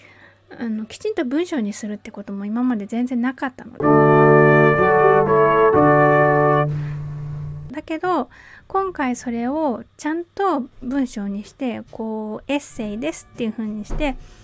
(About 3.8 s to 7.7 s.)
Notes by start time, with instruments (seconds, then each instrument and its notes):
3.80 tuba D3, trombone A3, horn F#4, trumpet D5
4.76 tuba F#3, trombone F#4, horn A4
5.00 tuba G3
5.24 tuba A3, trombone E4, trumpet C#5
5.72 tuba D3, trombone F#4, trumpet D5